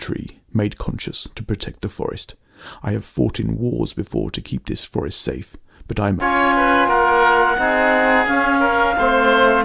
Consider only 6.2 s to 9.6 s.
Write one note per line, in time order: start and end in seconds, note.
6.20 6.88 C#4
6.20 7.57 F4
6.20 6.55 C#5
6.20 6.89 G#5
6.56 6.88 B4
6.88 7.56 A#3
6.88 7.56 A#4
6.88 8.26 F#5
7.57 8.26 C4
7.57 8.26 D#4
7.57 8.60 G#4
8.26 8.95 C#4
8.26 8.96 C#4
8.26 9.65 F5
8.60 8.94 A#4
8.97 9.65 A3
8.97 9.65 C4
8.97 9.65 C5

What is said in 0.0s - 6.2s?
tree, made conscious to protect the forest. I have fought in wars before to keep this forest safe, but I am